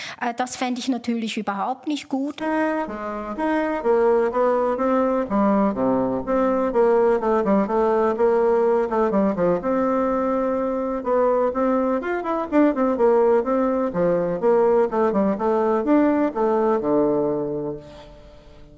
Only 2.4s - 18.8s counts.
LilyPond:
\new Staff \with { instrumentName = "bassoon" } { \time 4/4 \tempo 4 = 125 dis'4 gis4 dis'4 ais4 | b4 c'4 g4 c4 | c'4 ais4 a8 g8 a4 | ais4. a8 g8 f8 c'4~ |
c'2 b4 c'4 | f'8 e'8 d'8 c'8 ais4 c'4 | f4 ais4 a8 g8 a4 | d'4 a4 d2 | }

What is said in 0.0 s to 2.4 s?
Äh, das fände ich natürlich überhaupt nicht gut.